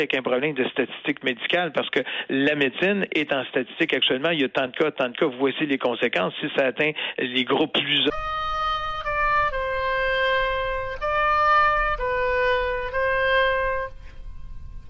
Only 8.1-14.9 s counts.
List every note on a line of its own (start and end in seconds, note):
8.10 9.04 D#5
9.04 9.51 D5
9.51 10.96 C5
11.00 11.97 D5
11.98 12.92 B4
12.92 13.88 C5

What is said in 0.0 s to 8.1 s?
avec un problème de statistiques médicales parce que la médecine est en statistique actuellement. Il y a tant de cas, tant de cas. Voici les conséquences. Si ça atteint les groupes plus